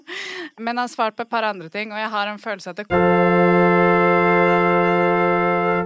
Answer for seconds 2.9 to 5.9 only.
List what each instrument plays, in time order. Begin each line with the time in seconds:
2.90 tuba F3, trombone A4, horn C5, trumpet F5